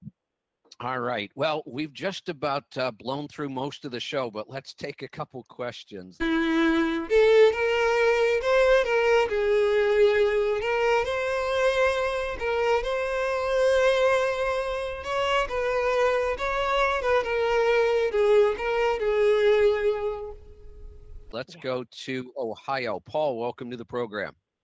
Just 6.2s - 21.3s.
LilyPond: \new Staff \with { instrumentName = "violin" } { \time 4/4 \tempo 4 = 136 e'2 a'4 ais'4~ | ais'4 c''4 ais'4 gis'4~ | gis'2 ais'4 c''4~ | c''2 ais'4 c''4~ |
c''1 | cis''4 b'2 cis''4~ | cis''8 b'8 ais'2 gis'4 | ais'4 gis'2. | }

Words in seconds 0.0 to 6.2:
All right. Well, we've just about uh, blown through most of the show, but let's take a couple questions.